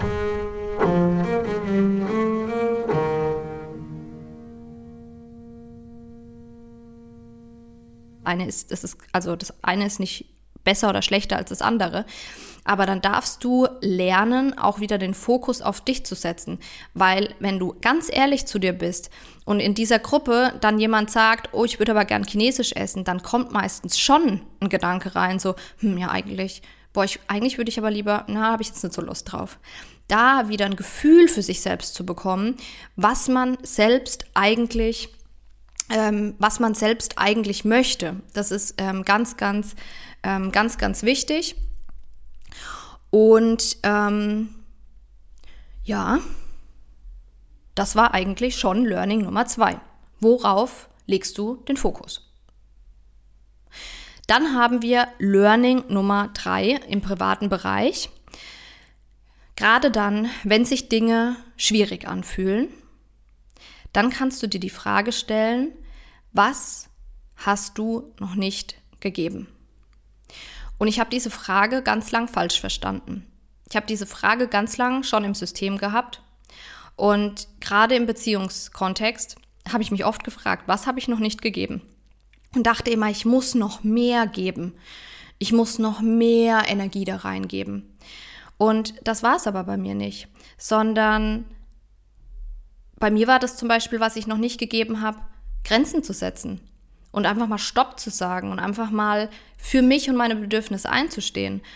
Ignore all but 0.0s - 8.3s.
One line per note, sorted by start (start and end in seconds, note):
0.00 0.81 G#3
0.84 1.23 F3
1.23 1.44 A#3
1.45 1.65 G#3
1.65 2.06 G3
2.08 2.48 A3
2.48 2.89 A#3
2.92 3.72 D#3
3.72 8.26 A#3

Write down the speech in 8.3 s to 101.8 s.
Eine ist, das ist, also das eine ist nicht besser oder schlechter als das andere. Aber dann darfst du lernen, auch wieder den Fokus auf dich zu setzen. Weil wenn du ganz ehrlich zu dir bist und in dieser Gruppe dann jemand sagt, oh, ich würde aber gern Chinesisch essen, dann kommt meistens schon ein Gedanke rein, so, hm, ja, eigentlich boah, ich, eigentlich würde ich aber lieber, na, habe ich jetzt nicht so Lust drauf. Da wieder ein Gefühl für sich selbst zu bekommen, was man selbst eigentlich, ähm, was man selbst eigentlich möchte. Das ist ähm, ganz, ganz, ähm, ganz, ganz wichtig. Und ähm, ja, das war eigentlich schon Learning Nummer zwei. Worauf legst du den Fokus? Dann haben wir Learning Nummer drei im privaten Bereich. Gerade dann, wenn sich Dinge schwierig anfühlen, dann kannst du dir die Frage stellen, was hast du noch nicht gegeben? Und ich habe diese Frage ganz lang falsch verstanden. Ich habe diese Frage ganz lang schon im System gehabt. Und gerade im Beziehungskontext habe ich mich oft gefragt, was habe ich noch nicht gegeben? und dachte immer, ich muss noch mehr geben. Ich muss noch mehr Energie da reingeben. Und das war es aber bei mir nicht, sondern bei mir war das zum Beispiel, was ich noch nicht gegeben habe, Grenzen zu setzen und einfach mal Stopp zu sagen und einfach mal für mich und meine Bedürfnisse einzustehen.